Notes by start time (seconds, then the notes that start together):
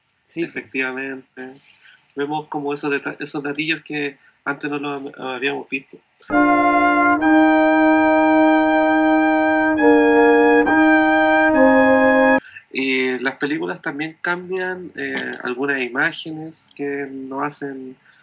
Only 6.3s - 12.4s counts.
6.30 D4 F4 A#4 F5
7.17 D#4 G5
9.76 A#3 D4 G#5
10.65 D#4 G5
11.53 C4 C5 G#5